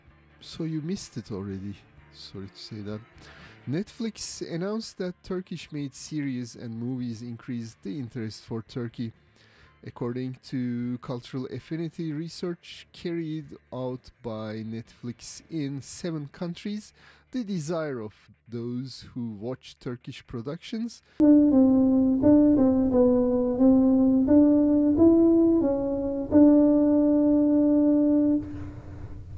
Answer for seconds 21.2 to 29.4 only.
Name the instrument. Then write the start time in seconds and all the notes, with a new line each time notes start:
tuba
21.20 D4
21.51 C4
22.22 D4
22.56 C4
22.91 B3
23.58 C4
24.27 D4
24.97 E4
25.61 C#4
26.31 D4